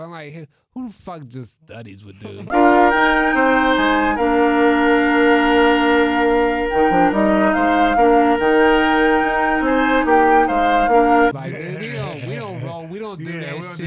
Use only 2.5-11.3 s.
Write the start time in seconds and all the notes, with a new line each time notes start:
2.50 D4 F4 A#4 F5
2.90 D#4 G5
3.34 C4 C5
3.76 G#3 G#5
4.15 A#3 D4 A#4 F5
6.69 D#3 D#4 G5
6.90 F3 D4
7.11 G3 D#4 D#5
7.53 G#3 C5 F5
7.95 A#3 D4 A#4
8.39 D#3 D#4 G5
9.22 D#4
9.60 C4 C5 G#5
10.05 A#3 G4 G5
10.47 G#3 C5 F5
10.87 A#3 D4 A#4